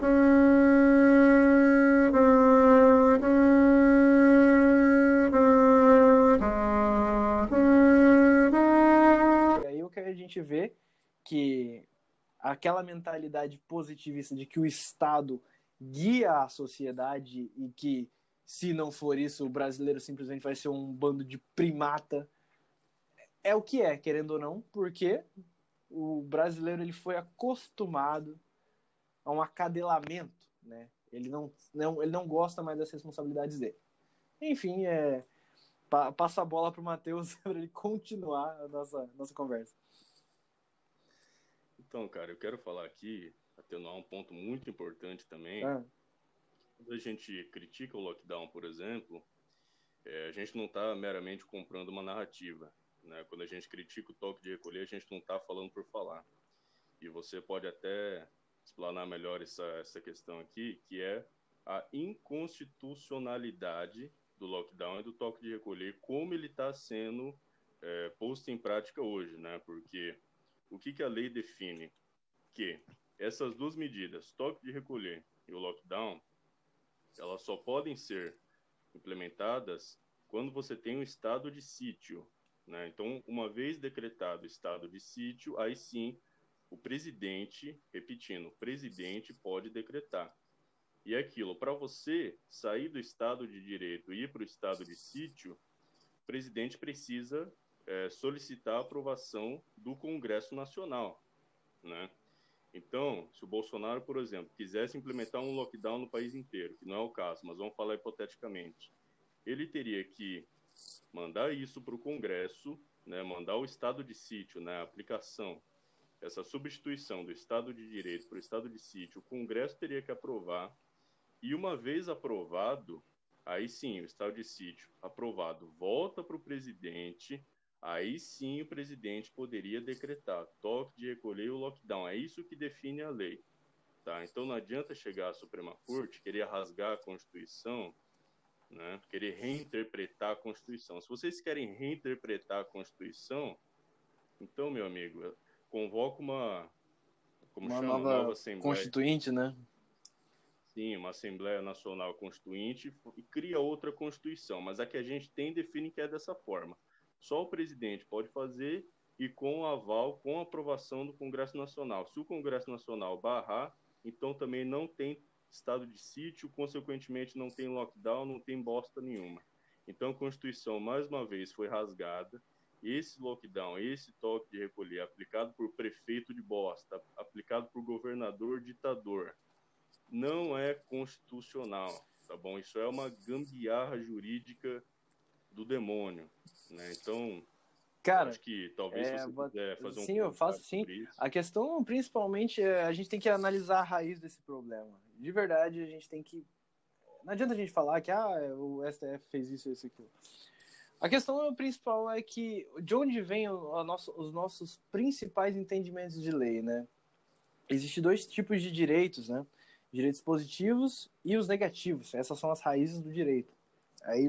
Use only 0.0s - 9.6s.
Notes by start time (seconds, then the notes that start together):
0.00 C#4
2.12 C4
3.20 C#4
5.31 C4
6.40 G#3
7.50 C#4
8.51 D#4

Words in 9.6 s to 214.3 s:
aí o que a gente vê que aquela mentalidade positivista de que o Estado guia a sociedade e que se não for isso o brasileiro simplesmente vai ser um bando de primata é o que é querendo ou não porque o brasileiro ele foi acostumado a um acadelamento né ele não, não ele não gosta mais das responsabilidades dele enfim é passa a bola para o Matheus para ele continuar a nossa nossa conversa então, cara, eu quero falar aqui, atenuar um ponto muito importante também. Ah. Quando a gente critica o lockdown, por exemplo, é, a gente não está meramente comprando uma narrativa. Né? Quando a gente critica o toque de recolher, a gente não está falando por falar. E você pode até explanar melhor essa, essa questão aqui, que é a inconstitucionalidade do lockdown e do toque de recolher, como ele está sendo é, posto em prática hoje, né? Porque o que, que a lei define? Que essas duas medidas, toque de recolher e o lockdown, elas só podem ser implementadas quando você tem um estado de sítio. Né? Então, uma vez decretado o estado de sítio, aí sim o presidente, repetindo, o presidente pode decretar. E é aquilo, para você sair do estado de direito e ir para o estado de sítio, o presidente precisa é, solicitar a aprovação do Congresso Nacional, né? Então, se o Bolsonaro, por exemplo, quisesse implementar um lockdown no país inteiro, que não é o caso, mas vamos falar hipoteticamente, ele teria que mandar isso para o Congresso, né, mandar o estado de sítio, né, a aplicação, essa substituição do estado de direito para o estado de sítio, o Congresso teria que aprovar, e uma vez aprovado, aí sim, o estado de sítio aprovado volta para o presidente, aí sim o presidente poderia decretar toque de recolher o lockdown. É isso que define a lei. Tá? Então não adianta chegar à Suprema Corte, querer rasgar a Constituição né? querer reinterpretar a Constituição. Se vocês querem reinterpretar a Constituição, então, meu amigo, convoca uma, como uma chama, nova, nova Assembleia. Constituinte, né? Sim, uma Assembleia Nacional Constituinte e cria outra Constituição. Mas a que a gente tem define que é dessa forma. Só o presidente pode fazer e com aval, com aprovação do Congresso Nacional. Se o Congresso Nacional barrar, então também não tem estado de sítio, consequentemente não tem lockdown, não tem bosta nenhuma. Então a Constituição, mais uma vez, foi rasgada. Esse lockdown, esse toque de recolher, aplicado por prefeito de bosta, aplicado por governador ditador, não é constitucional, tá bom? Isso é uma gambiarra jurídica do demônio, né? Então, Cara, acho que talvez é, você quiser fazer um Sim, eu faço sim. A questão, principalmente, é a gente tem que analisar a raiz desse problema. De verdade, a gente tem que. Não adianta a gente falar que ah, o STF fez isso, isso, aquilo. A questão principal é que de onde vêm nosso, os nossos principais entendimentos de lei, né? Existem dois tipos de direitos, né? Direitos positivos e os negativos. Essas são as raízes do direito. Aí